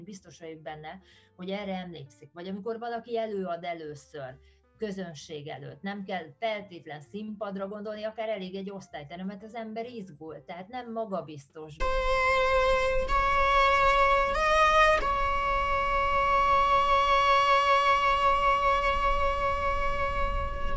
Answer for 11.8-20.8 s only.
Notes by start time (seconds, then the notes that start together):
11.80 C5
13.08 C#5
14.34 D#5
15.01 C#5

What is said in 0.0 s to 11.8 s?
biztos vagyok benne, hogy erre emlékszik. Vagy amikor valaki előad először, közönség előtt. Nem kell feltétlen színpadra gondolni, akár elég egy osztályteremet, az ember izgul, tehát nem magabiztos